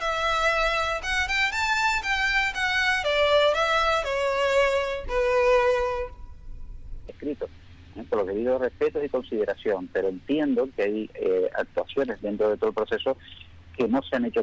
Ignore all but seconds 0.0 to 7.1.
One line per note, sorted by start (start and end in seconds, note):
0.00 1.01 E5
1.02 1.28 F#5
1.28 1.51 G5
1.51 2.02 A5
2.02 2.53 G5
2.54 3.04 F#5
3.04 3.54 D5
3.54 4.04 E5
4.04 5.05 C#5
5.08 6.09 B4